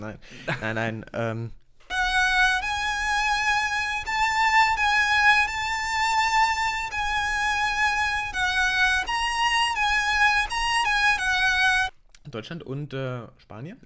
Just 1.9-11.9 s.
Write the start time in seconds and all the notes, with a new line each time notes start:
1.90 F#5
2.61 G#5
4.06 A5
4.76 G#5
5.47 A5
6.91 G#5
8.33 F#5
9.07 A#5
9.75 G#5
10.50 A#5
10.84 G#5
11.18 F#5